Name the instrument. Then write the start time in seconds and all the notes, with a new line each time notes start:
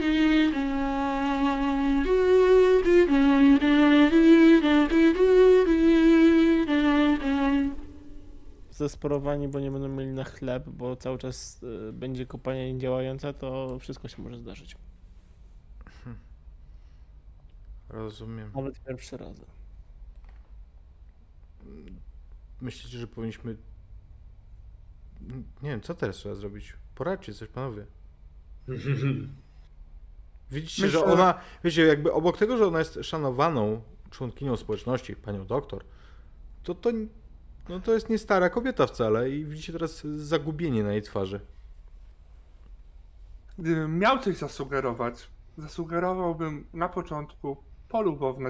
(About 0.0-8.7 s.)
viola
0.00 D#4
0.52 C#4
2.05 F#4
2.84 F4
3.07 C#4
3.61 D4
4.11 E4
4.62 D4
4.90 E4
5.14 F#4
5.65 E4
6.67 D4
7.21 C#4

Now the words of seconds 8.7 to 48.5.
zdesperowani, bo nie będą mieli na chleb, bo cały czas y, będzie kopalnia niedziałająca, to wszystko się może zdarzyć. Rozumiem. Nawet pierwszy raz. Myślicie, że powinniśmy. Nie wiem, co teraz trzeba zrobić? Poradźcie coś, panowie. Widzicie, że Myślę- ona, wiecie, jakby obok tego, że ona jest szanowaną członkinią społeczności, panią doktor, to to, no to jest nie stara kobieta wcale i widzicie teraz zagubienie na jej twarzy. Gdybym miał coś zasugerować, zasugerowałbym na początku polubowne